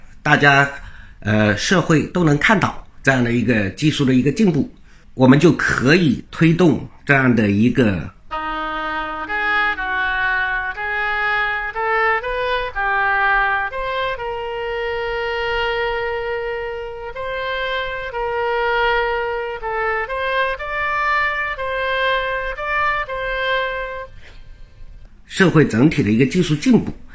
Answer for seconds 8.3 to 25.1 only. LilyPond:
\new Staff \with { instrumentName = "oboe" } { \time 4/4 \tempo 4 = 122 dis'2 gis'4 fis'4~ | fis'4 gis'2 a'4 | b'4 g'2 c''4 | ais'1~ |
ais'2 c''2 | ais'2. a'4 | c''4 d''2 c''4~ | c''4 d''4 c''2 | }